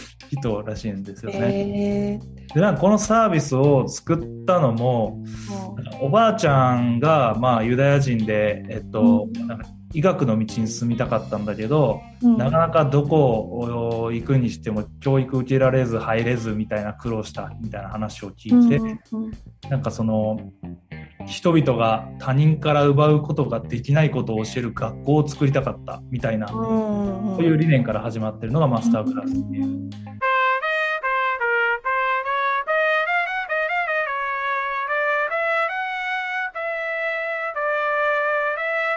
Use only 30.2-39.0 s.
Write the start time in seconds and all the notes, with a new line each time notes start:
30.21 C5
30.61 D#5
31.02 C5
31.39 A#4
31.84 C5
32.24 C#5
32.66 D#5
33.06 F5
33.26 F#5
33.48 D#5
33.68 F5
33.87 D#5
34.06 C#5
34.88 D5
35.30 E5
35.68 F#5
36.54 E5
37.54 D5
38.56 E5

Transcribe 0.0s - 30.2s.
人らしいんですよね。えー。でなんかこのサービスを作ったのもおばあちゃんがまあユダヤ人で、えっとうん。なんか医学の道に進みたかったんだけど、うん。なかなかどこを行くにしても教育受けられず入れずみたいな苦労したみたいな話を聞いて、うんうんなんかその人々が他人から奪うことができないことを教える学校を作りたかったみたいな、うんうん。そういう理念から始まってるのがマスタークラスっていう